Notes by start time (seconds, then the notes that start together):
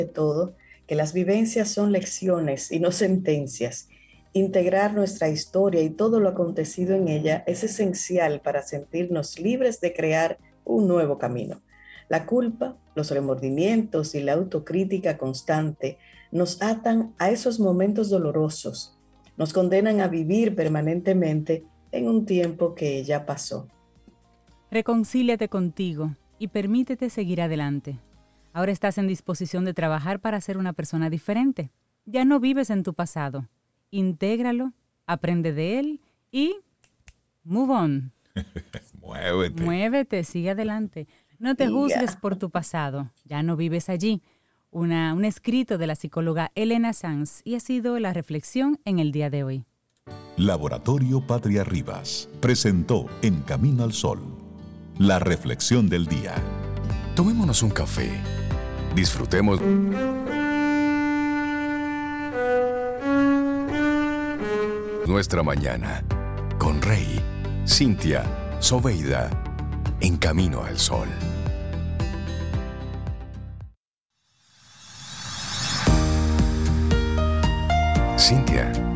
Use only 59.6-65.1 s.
59.60 G3
59.93 C4
60.28 D4
62.32 B3
63.00 C#4
63.71 D4
64.39 G#3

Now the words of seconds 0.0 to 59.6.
todo que las vivencias son lecciones y no sentencias. Integrar nuestra historia y todo lo acontecido en ella es esencial para sentirnos libres de crear un nuevo camino. La culpa, los remordimientos y la autocrítica constante nos atan a esos momentos dolorosos, nos condenan a vivir permanentemente en un tiempo que ya pasó. Reconcíliate contigo y permítete seguir adelante. Ahora estás en disposición de trabajar para ser una persona diferente. Ya no vives en tu pasado. Intégralo, aprende de él y move on. Muévete. Muévete, sigue adelante. No te juzgues por tu pasado. Ya no vives allí. Una, un escrito de la psicóloga Elena Sanz y ha sido la reflexión en el día de hoy. Laboratorio Patria Rivas presentó En Camino al Sol, la reflexión del día. Tomémonos un café. Disfrutemos